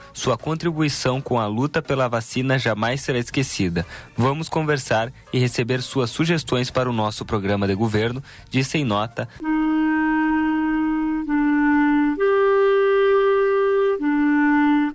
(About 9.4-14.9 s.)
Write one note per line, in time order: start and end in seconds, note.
9.40 11.25 D#4
11.25 12.17 D4
12.17 13.98 G4
13.98 14.90 D4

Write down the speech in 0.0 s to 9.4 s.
Sua contribuição com a luta pela vacina jamais será esquecida. Vamos conversar e receber suas sugestões para o nosso programa de governo, disse em nota